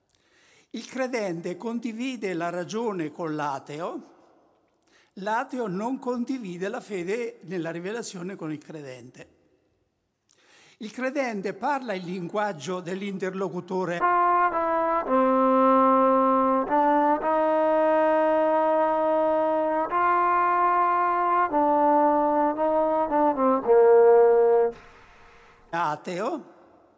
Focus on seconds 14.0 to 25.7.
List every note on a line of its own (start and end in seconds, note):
14.00 14.52 F4
14.52 15.05 E4
15.06 16.66 C4
16.67 17.20 D4
17.21 19.89 D#4
19.90 21.50 F4
21.50 22.55 D4
22.55 23.09 D#4
23.09 23.35 D4
23.35 23.62 C4
23.65 24.72 A#3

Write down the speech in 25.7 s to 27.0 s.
ateo,